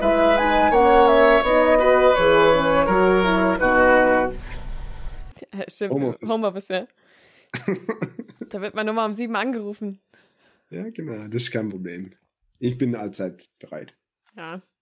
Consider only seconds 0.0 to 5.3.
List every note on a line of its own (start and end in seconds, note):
0.00 0.70 G#3
0.00 0.36 E4
0.00 0.71 B4
0.00 0.37 E5
0.37 0.73 D#4
0.37 0.73 G#5
0.70 1.41 A#3
0.70 1.44 C#4
0.70 1.78 C#5
0.70 1.07 F#5
1.07 1.43 E5
1.42 2.13 B3
1.42 1.78 D#4
1.42 2.15 D#5
1.78 2.14 F#4
1.78 2.86 B4
2.15 2.87 E3
2.15 2.53 G#4
2.15 3.57 C#5
2.53 2.88 C#4
2.86 3.58 F#3
2.86 3.23 F#4
2.86 3.57 A#4
3.23 3.57 E4
3.57 4.31 B2
3.57 4.29 D#4
3.57 4.32 F#4
3.57 4.29 B4